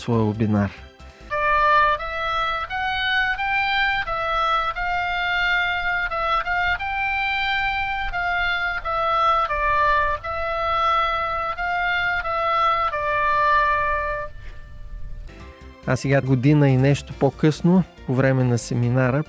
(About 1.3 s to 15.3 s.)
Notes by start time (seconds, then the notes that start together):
1.30 D5
1.98 E5
2.69 F#5
3.37 G5
4.05 E5
4.75 F5
6.09 E5
6.44 F5
6.79 G5
8.12 F5
8.83 E5
9.48 D5
10.23 E5
11.56 F5
12.23 E5
12.91 D5